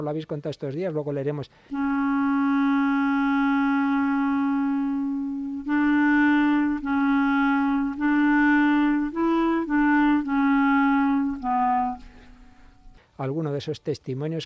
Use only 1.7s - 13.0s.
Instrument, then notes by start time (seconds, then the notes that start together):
clarinet
1.70 C#4
5.65 D4
6.81 C#4
7.97 D4
9.12 E4
9.65 D4
10.23 C#4
11.40 B3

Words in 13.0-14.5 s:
alguno de esos testimonios